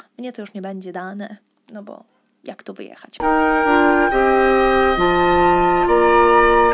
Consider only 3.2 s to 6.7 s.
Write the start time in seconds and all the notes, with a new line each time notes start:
3.20 D#4 A#4 G5
3.64 D4 F4
4.10 C4 G4 D#5
4.96 F3 F4 A5
5.86 A#3 D5 A#5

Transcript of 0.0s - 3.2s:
mnie to już nie będzie dane, no bo jak tu wyjechać?